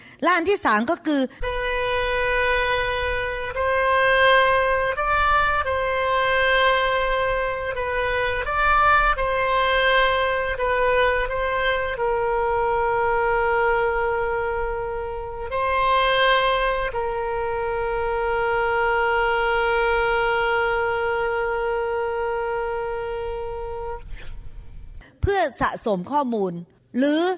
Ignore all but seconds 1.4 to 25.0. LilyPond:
\new Staff \with { instrumentName = "oboe" } { \time 4/4 \tempo 4 = 85 b'2. c''4~ | c''4 d''4 c''2~ | c''4 b'4 d''4 c''4~ | c''4 b'4 c''4 ais'4~ |
ais'1 | c''2 ais'2~ | ais'1~ | ais'1 | }